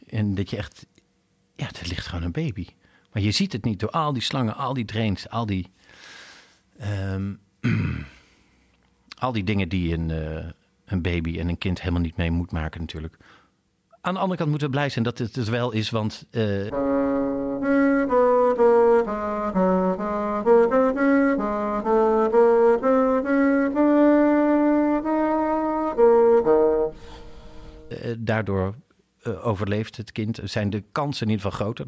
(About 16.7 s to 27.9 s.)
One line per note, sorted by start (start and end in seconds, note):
16.70 17.60 C#3
17.60 18.07 C#4
18.08 18.55 B3
18.57 19.04 A#3
19.05 19.52 G#3
19.53 19.97 F#3
19.97 20.44 G#3
20.44 20.67 A#3
20.70 20.93 C4
20.94 21.37 C#4
21.37 21.83 G#3
21.83 22.30 A3
22.31 22.78 A#3
22.82 23.23 C4
23.23 23.70 C#4
23.74 25.02 D4
25.02 25.96 D#4
25.96 26.43 A#3
26.43 26.90 D#3